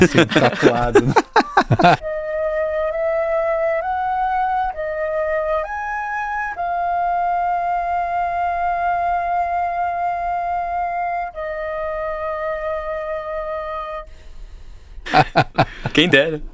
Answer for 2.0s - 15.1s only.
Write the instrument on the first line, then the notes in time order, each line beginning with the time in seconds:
flute
2.00 D#5
2.91 E5
3.81 F#5
4.73 D#5
5.63 G#5
6.55 F5
11.33 D#5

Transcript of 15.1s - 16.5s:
Quem dera.